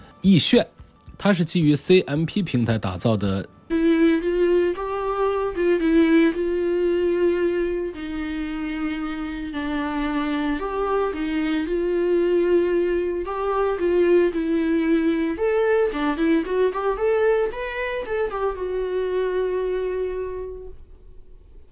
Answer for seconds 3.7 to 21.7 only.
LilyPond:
\new Staff \with { instrumentName = "viola" } { \time 4/4 \tempo 4 = 113 e'4 f'4 g'4. f'8 | e'4 f'2. | dis'2. d'4~ | d'4 g'4 dis'4 f'4~ |
f'2 g'4 f'4 | e'2 a'4 d'8 e'8 | fis'8 g'8 a'4 b'4 a'8 g'8 | fis'1 | }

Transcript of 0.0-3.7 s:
逸炫，它是基于 CMP 平台打造的